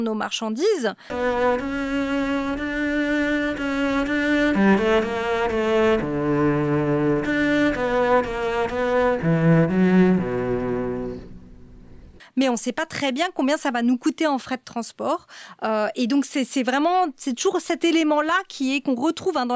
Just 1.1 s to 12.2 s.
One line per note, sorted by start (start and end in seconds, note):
1.10 1.59 B3
1.59 2.57 C#4
2.57 3.56 D4
3.57 4.06 C#4
4.06 4.55 D4
4.55 4.78 G3
4.78 5.02 A3
5.02 5.49 A#3
5.49 5.99 A3
6.01 7.24 D3
7.25 7.74 D4
7.75 8.24 B3
8.24 8.69 A#3
8.69 9.18 B3
9.22 9.69 E3
9.69 10.18 F#3
10.18 11.16 B2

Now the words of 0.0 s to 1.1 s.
nos marchandises,